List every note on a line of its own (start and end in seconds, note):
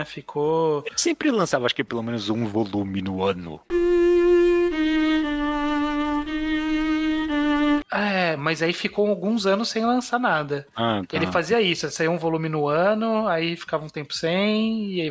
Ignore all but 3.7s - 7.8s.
3.70 4.71 F4
4.71 5.22 D#4
5.22 6.26 D4
6.26 7.29 D#4
7.29 7.80 D4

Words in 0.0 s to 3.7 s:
Ficou. Ele sempre lançava, acho que pelo menos um volume no ano.